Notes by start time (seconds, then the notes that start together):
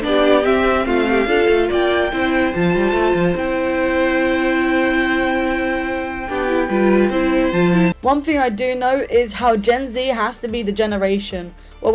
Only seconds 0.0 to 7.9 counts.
0.00 B3 D4 D5
0.07 G4
0.44 C4 E5
0.85 A3 F4 F5
1.09 G4
1.25 D4 F4 A4
1.48 A3
1.69 A#3 D5 G5
2.12 C4 E4 C5
2.54 F3 F4 A5
2.75 G3
2.91 A3
3.14 F3
3.36 C4 E4 G5
6.28 B3 D4 G4
6.48 E4
6.68 G3 F4 B4
7.09 C4 E4 C5
7.52 F3 F4 A5
7.73 E4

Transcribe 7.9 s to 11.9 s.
One thing I do know is how Gen Z has to be the generation where